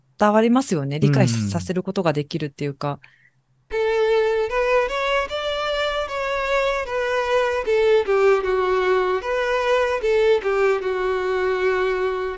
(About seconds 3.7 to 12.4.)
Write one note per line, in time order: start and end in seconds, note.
3.71 4.49 A4
4.49 4.88 B4
4.88 5.28 C#5
5.29 6.08 D5
6.08 6.85 C#5
6.85 7.64 B4
7.65 8.05 A4
8.05 8.43 G4
8.43 9.21 F#4
9.21 10.00 B4
10.01 10.41 A4
10.42 10.81 G4
10.81 12.37 F#4